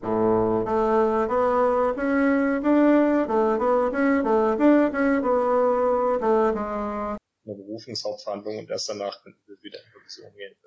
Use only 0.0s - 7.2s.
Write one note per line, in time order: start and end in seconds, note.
0.03 0.65 A2
0.65 1.28 A3
1.28 1.93 B3
1.96 2.61 C#4
2.62 3.27 D4
3.27 3.58 A3
3.58 3.90 B3
3.91 4.23 C#4
4.23 4.56 A3
4.58 4.90 D4
4.92 5.21 C#4
5.21 6.19 B3
6.20 6.53 A3
6.54 7.18 G#3